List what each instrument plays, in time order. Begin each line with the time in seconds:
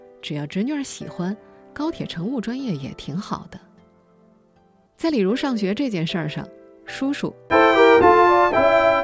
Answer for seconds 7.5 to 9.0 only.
7.50 tuba E4, trombone A4, horn C5, trumpet G5
7.73 trombone G4, horn A#4
8.00 trombone F4, tuba F4, horn A4, trumpet A5
8.28 horn D5
8.52 tuba C#4, trombone E4, horn E5, trumpet G5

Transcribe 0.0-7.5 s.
只要侄女儿喜欢，高铁乘务专业也挺好的。在李如上学这件事儿上，叔叔